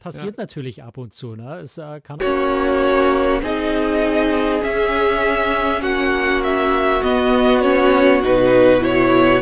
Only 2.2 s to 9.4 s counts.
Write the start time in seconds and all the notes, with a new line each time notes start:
2.20 A#3 C#4 F#4 C#5
3.42 C4 D#4 G#4 D#5
4.60 C#4 E5
5.81 A#3 F#4 F#5
6.43 E5
7.02 B3 D#5
7.61 C#4 C#5
8.23 B2 D#4 B4
8.79 E4 C#5